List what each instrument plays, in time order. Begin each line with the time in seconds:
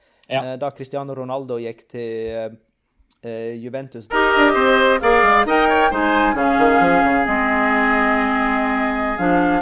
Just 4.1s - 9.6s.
4.10 bassoon D#4, clarinet G4, oboe A#4, flute D#5
4.36 bassoon D4
4.54 bassoon C4, oboe C5
5.00 bassoon A#3, clarinet G#4, oboe D5, flute F5
5.22 bassoon G#3
5.45 bassoon D#4, clarinet A#4, oboe D#5, flute G5
5.68 oboe C#5
5.90 bassoon G#3, clarinet D#4, oboe C5, flute G#5
6.34 bassoon C#3, clarinet C#4, oboe G#4, flute F5
6.58 bassoon D#3
6.80 bassoon F3
7.03 bassoon C#3
7.25 bassoon G#3, clarinet C4, flute D#5
9.17 bassoon F3, clarinet D4, flute F5